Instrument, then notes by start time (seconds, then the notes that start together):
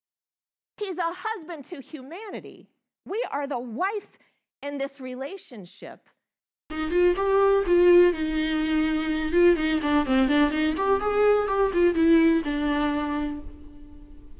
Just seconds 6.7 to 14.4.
viola
6.70 D#4
6.90 F4
7.16 G4
7.66 F4
8.12 D#4
9.32 F4
9.56 D#4
9.82 D4
10.06 C4
10.28 D4
10.50 D#4
10.76 G4
11.00 G#4
11.48 G4
11.73 F4
11.94 E4
12.44 D4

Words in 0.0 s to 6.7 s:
He's a husband to humanity. We are the wife in this relationship.